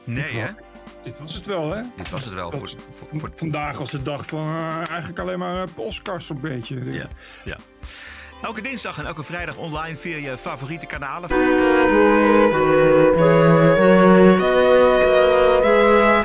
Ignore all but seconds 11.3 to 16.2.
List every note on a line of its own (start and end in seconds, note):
11.30 11.58 B3
11.30 12.51 D#4
11.30 11.91 F#4
11.30 13.14 B4
11.58 11.89 A#3
11.90 12.51 G#3
11.90 12.22 G#4
12.24 12.55 A#4
12.51 13.13 D#3
12.51 13.12 F#4
12.51 13.75 B4
13.14 13.76 E3
13.14 13.78 G#4
13.14 14.39 C#5
13.75 14.39 F#3
13.75 15.63 F#4
13.75 14.37 A#4
14.38 15.00 B3
14.38 16.23 B4
14.38 15.62 D#5
15.03 15.62 A#3
15.62 16.24 G#3
15.62 16.24 G#4
15.62 16.24 E5